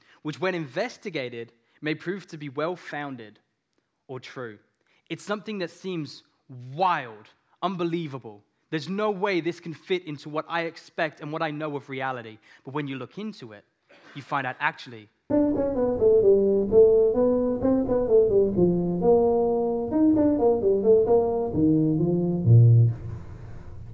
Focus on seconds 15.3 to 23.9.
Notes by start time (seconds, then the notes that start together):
15.30 D4
15.55 C#4
15.75 B3
15.99 A3
16.22 G3
16.71 A3
17.14 B3
17.61 C4
17.88 B3
18.08 A3
18.29 G3
18.56 F3
19.01 A#3
19.91 D#4
20.16 D4
20.39 A#3
20.61 G3
20.83 A3
21.06 A#3
21.53 D#3
21.99 F3
22.44 A#2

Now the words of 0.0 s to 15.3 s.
which, when investigated, may prove to be well founded or true. It's something that seems wild, unbelievable. There's no way this can fit into what I expect and what I know of reality. But when you look into it, you find out actually